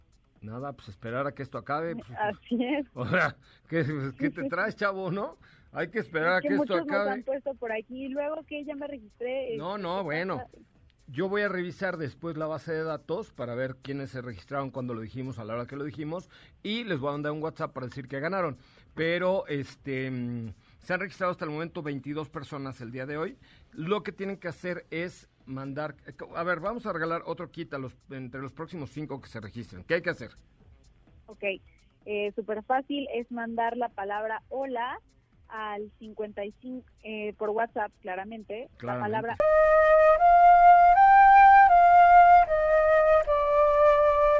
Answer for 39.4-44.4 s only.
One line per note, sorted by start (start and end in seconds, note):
39.40 40.17 D#5
40.18 40.95 F5
40.95 41.68 G5
41.68 42.45 F5
42.46 43.23 D#5
43.26 44.39 D5